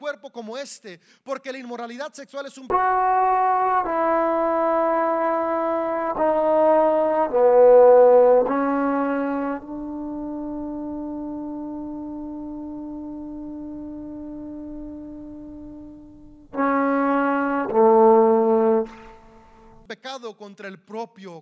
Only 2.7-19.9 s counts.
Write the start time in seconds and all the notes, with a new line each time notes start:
2.70 F#4
3.84 E4
6.17 D#4
7.29 B3
8.47 C#4
9.61 D4
16.54 C#4
17.70 A3